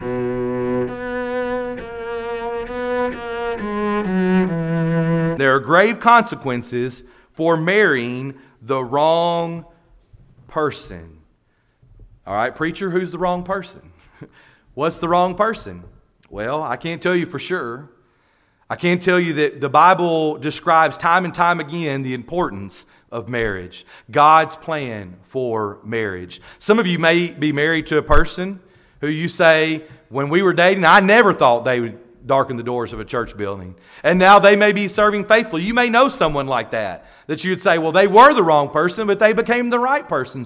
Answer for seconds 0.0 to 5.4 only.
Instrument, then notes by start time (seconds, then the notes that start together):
cello
0.00 B2
0.88 B3
1.79 A#3
2.67 B3
3.13 A#3
3.59 G#3
4.04 F#3
4.47 E3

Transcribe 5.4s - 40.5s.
There are grave consequences for marrying the wrong person. All right, preacher, who's the wrong person? What's the wrong person? Well, I can't tell you for sure. I can't tell you that the Bible describes time and time again the importance of marriage, God's plan for marriage. Some of you may be married to a person who you say, when we were dating, I never thought they would darken the doors of a church building. And now they may be serving faithfully. You may know someone like that, that you'd say, well, they were the wrong person, but they became the right person.